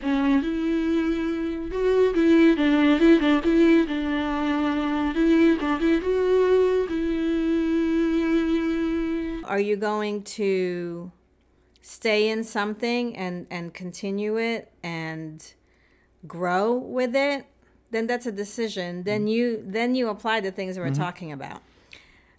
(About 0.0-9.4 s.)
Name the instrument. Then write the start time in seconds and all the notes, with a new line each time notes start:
viola
0.02 C#4
0.42 E4
1.71 F#4
2.14 E4
2.56 D4
2.99 E4
3.19 D4
3.44 E4
3.87 D4
5.14 E4
5.60 D4
5.80 E4
6.01 F#4
6.88 E4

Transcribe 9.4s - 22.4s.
are you going to stay in something and and continue it and grow with it, then that's a decision. Then mm-hmm. you then you apply the things we're mm-hmm. talking about.